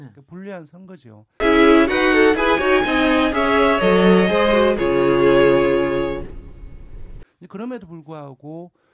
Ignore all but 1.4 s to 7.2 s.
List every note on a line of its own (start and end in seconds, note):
1.40 1.88 C#4
1.40 1.89 E4
1.40 1.87 G#4
1.40 1.88 E5
1.87 2.34 D#4
1.87 2.35 F#4
1.87 2.13 B4
1.87 2.36 F#5
2.13 2.36 A4
2.34 2.58 E4
2.34 2.59 G#4
2.34 2.58 B4
2.34 3.32 G#5
2.58 2.84 D#4
2.58 2.83 F#4
2.58 2.82 C#5
2.84 3.32 C4
2.84 3.31 D#4
2.84 3.33 D#5
3.31 3.80 C#4
3.31 3.79 G#4
3.31 4.29 C#5
3.31 3.80 E5
3.80 4.29 F#3
3.80 4.27 A4
3.80 4.76 D#5
4.27 4.77 G#3
4.27 4.51 G#4
4.27 4.76 C5
4.52 4.76 F#4
4.76 6.23 C#3
4.76 6.22 F4
4.76 6.20 G#4
4.76 6.22 C#5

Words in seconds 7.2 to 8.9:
근데 그럼에도 불구하고